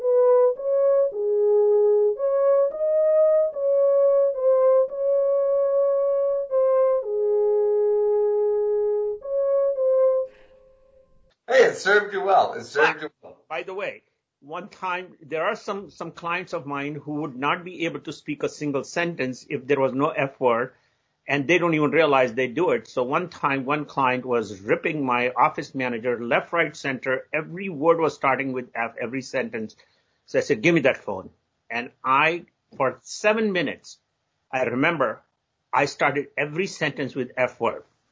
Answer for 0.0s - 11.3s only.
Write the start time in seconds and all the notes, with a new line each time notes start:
0.00 B4
0.56 C#5
1.12 G#4
2.16 C#5
2.71 D#5
3.53 C#5
4.34 C5
4.88 C#5
6.49 C5
7.02 G#4
9.21 C#5
9.75 C5